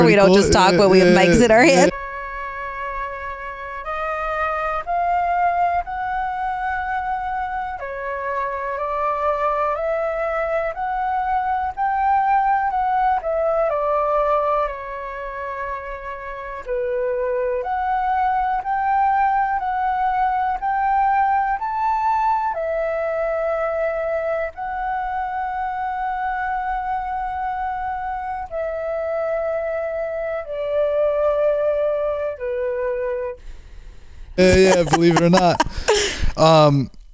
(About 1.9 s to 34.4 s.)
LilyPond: \new Staff \with { instrumentName = "flute" } { \time 4/4 \tempo 4 = 61 cis''2 dis''4 f''4 | fis''2 cis''4 d''4 | e''4 fis''4 g''4 fis''8 e''8 | d''4 cis''2 b'4 |
fis''4 g''4 fis''4 g''4 | a''4 e''2 fis''4~ | fis''2. e''4~ | e''4 d''2 b'4 | }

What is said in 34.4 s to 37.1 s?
Yeah, yeah, believe it or not. Um,